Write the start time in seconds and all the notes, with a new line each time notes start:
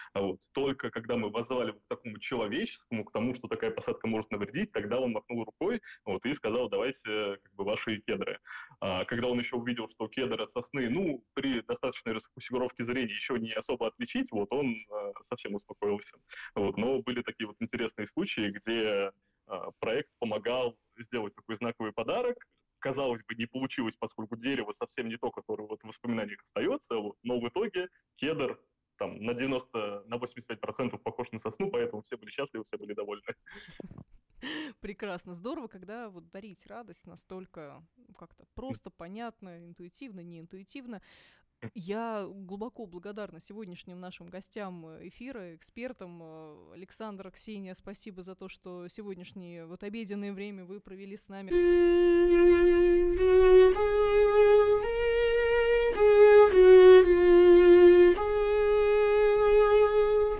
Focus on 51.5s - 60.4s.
51.50 F4
53.17 F#4
53.75 G#4
54.83 A#4
55.95 G#4
56.51 F#4
57.03 F4
58.16 G#4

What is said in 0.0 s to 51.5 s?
Вот. Только когда мы возвали к такому человеческому, к тому, что такая посадка может навредить, тогда он махнул рукой вот, и сказал, давайте как бы ваши кедры. А, когда он еще увидел, что кедр от сосны, ну, при достаточной расфокусировке зрения еще не особо отличить, вот он а, совсем успокоился. Вот, но были такие вот интересные случаи, где а, проект помогал сделать такой знаковый подарок, казалось бы, не получилось, поскольку дерево совсем не то, которое вот в воспоминаниях остается, вот, но в итоге кедр там на 90, на 85% похож на сосну, поэтому все были счастливы, все были довольны. Прекрасно, здорово, когда вот дарить радость настолько ну, как-то просто, понятно, интуитивно, не интуитивно. Я глубоко благодарна сегодняшним нашим гостям э, эфира, экспертам. Э, Александр, Ксения, спасибо за то, что сегодняшнее вот обеденное время вы провели с нами,